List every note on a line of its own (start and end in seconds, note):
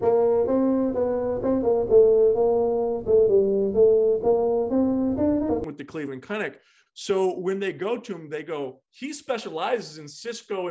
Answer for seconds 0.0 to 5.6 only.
0.01 0.47 A#3
0.47 0.94 C4
0.94 1.41 B3
1.43 1.63 C4
1.63 1.86 A#3
1.89 2.34 A3
2.34 3.05 A#3
3.06 3.28 A3
3.28 3.74 G3
3.74 4.20 A3
4.23 4.69 A#3
4.69 5.16 C4
5.17 5.40 D4
5.40 5.49 D#4
5.49 5.60 A#3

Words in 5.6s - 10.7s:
with the Cleveland Clinic. So when they go to him, they go, he specializes in Sysco